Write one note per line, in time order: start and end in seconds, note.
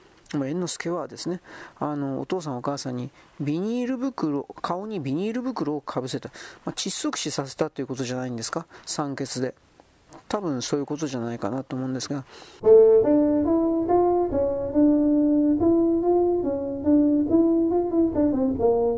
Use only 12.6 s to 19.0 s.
12.63 13.03 A3
13.03 13.45 D4
13.45 13.87 E4
13.88 14.31 F4
14.31 14.72 C#4
14.72 15.57 D4
15.60 16.02 E4
16.02 16.43 F4
16.43 16.83 C#4
16.83 17.26 D4
17.29 17.71 E4
17.71 17.91 F4
17.91 18.12 E4
18.14 18.32 D4
18.32 18.53 C4
18.59 18.98 A#3